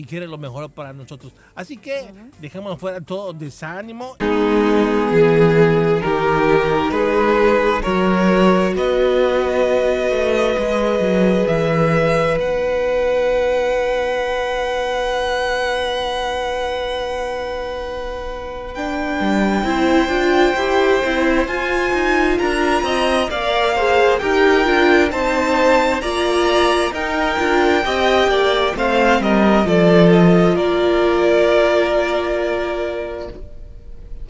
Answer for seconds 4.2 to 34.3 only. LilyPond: <<
  \new Staff \with { instrumentName = "violin" } { \time 4/4 \tempo 4 = 66 gis'2 ais'4 b'4 | cis''4 dis''2. | e''4 fis''2.~ | fis''1 |
g''2. gis''4 | ais''4 f''4 g''4 a''4 | ais''4 g''2 f''8 dis''8 | d''8 dis''8 d''2. | }
  \new Staff \with { instrumentName = "violin" } { \time 4/4 dis'4 gis'4 g'4 gis'4 | ais'4 b'2.~ | b'1~ | b'1~ |
b'4 c''2. | ais'8 dis''8 d''8 c''8 ais'4 c''4 | d''4 ais'4 dis''8 d''8 c''8 ais'8 | a'4 ais'2. | }
  \new Staff \with { instrumentName = "viola" } { \time 4/4 b2 dis'2 | fis'2. gis'4~ | gis'4 dis'2.~ | dis'1 |
d'4 e'8 f'8 g'8 e'8 f'4~ | f'4 ais'8 gis'8 g'8 f'8 dis'4 | f'4 dis'8 f'8 g'4 c'4 | f'1 | }
  \new Staff \with { instrumentName = "cello" } { \time 4/4 gis4 e4 dis4 gis4 | fis4 b4. a8 gis8 fis8 | e4 b2.~ | b1~ |
b8 g8 c'8 d'8 e'8 c'8 f'8 dis'8 | d'8 c'8 ais4 dis'8 d'8 c'4 | ais4 dis'8 d'8 c'8 ais8 a8 g8 | f4 ais2. | }
>>